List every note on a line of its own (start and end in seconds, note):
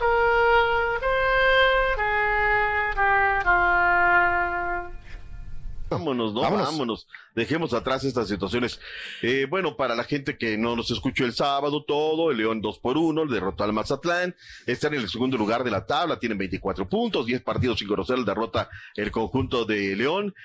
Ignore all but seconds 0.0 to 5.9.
0.00 0.98 A#4
1.01 1.97 C5
1.97 2.95 G#4
2.96 3.44 G4
3.44 4.92 F4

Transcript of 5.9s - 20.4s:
Vámonos, no, Vámonos. vámonos. Dejemos atrás estas situaciones. Eh, bueno, para la gente que no nos escuchó el sábado todo, el León 2 por 1, derrotó al Mazatlán. Está en el segundo lugar de la tabla, tienen 24 puntos, 10 partidos sin conocer, derrota el conjunto de León.